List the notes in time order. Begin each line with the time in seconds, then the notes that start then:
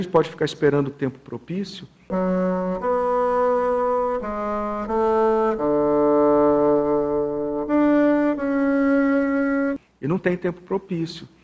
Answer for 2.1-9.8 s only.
2.10 F#3
2.80 B3
4.21 G#3
4.87 A3
5.57 D3
7.67 D4
8.36 C#4